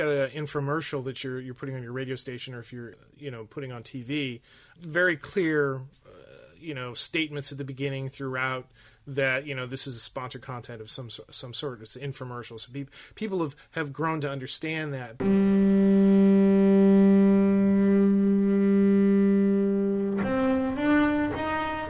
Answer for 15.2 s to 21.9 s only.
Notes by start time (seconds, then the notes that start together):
15.20 G3
20.23 C4
20.76 D4
21.34 D#4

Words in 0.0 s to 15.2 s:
got an infomercial that you're you're putting on your radio station or if you're you know putting on TV, very clear uh, you know statements at the beginning throughout that you know this is sponsored content of some some sort. It's infomercial, so pe- people have have grown to understand that.